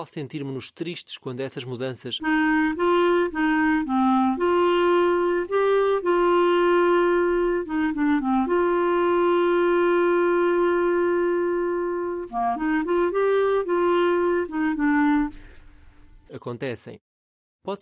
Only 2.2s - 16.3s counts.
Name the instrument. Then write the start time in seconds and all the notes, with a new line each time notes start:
clarinet
2.20 D#4
2.76 F4
3.31 D#4
3.84 C4
4.37 F4
5.48 G4
6.02 F4
7.65 D#4
7.93 D4
8.20 C4
8.46 F4
12.29 A#3
12.56 D#4
12.85 F4
13.11 G4
13.65 F4
14.48 D#4
14.75 D4